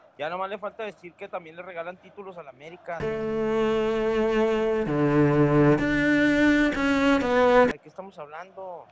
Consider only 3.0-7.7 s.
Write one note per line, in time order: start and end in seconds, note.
3.00 4.86 A3
4.86 5.78 D3
5.78 6.72 D4
6.75 7.21 C#4
7.21 7.67 B3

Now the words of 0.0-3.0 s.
Ya nomás le falta decir que también le regalan títulos a la América.